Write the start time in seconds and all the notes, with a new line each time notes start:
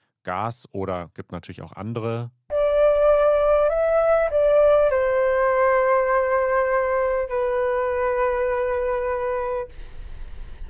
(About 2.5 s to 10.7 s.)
2.50 D5
3.69 E5
4.30 D5
4.90 C5
7.28 B4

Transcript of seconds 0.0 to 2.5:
Gas oder gibt natürlich auch andere